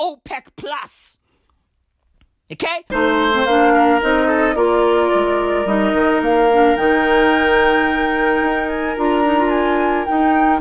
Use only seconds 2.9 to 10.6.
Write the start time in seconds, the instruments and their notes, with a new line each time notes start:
2.90 bassoon A3, clarinet D#4, oboe C5, flute C5
3.32 clarinet C4
3.45 bassoon A#3, clarinet D4, flute F5
3.73 oboe A#4
4.01 bassoon C4, clarinet D#4, flute D#5
4.27 oboe A4
4.55 bassoon A#3, clarinet F4, oboe A#4, flute D5
5.14 bassoon G#3
5.65 bassoon G3, clarinet D#4, flute D#5
5.93 bassoon D#3
6.20 bassoon A#3, flute F5
6.52 clarinet D4
6.76 bassoon D#3, clarinet D#4, flute G5
8.41 bassoon D#4
8.69 flute G#5
8.96 bassoon D4, clarinet F4, flute A#5
9.24 clarinet D#4
9.37 clarinet F4
9.49 flute G#5
10.05 clarinet D#4, bassoon D#4, flute G5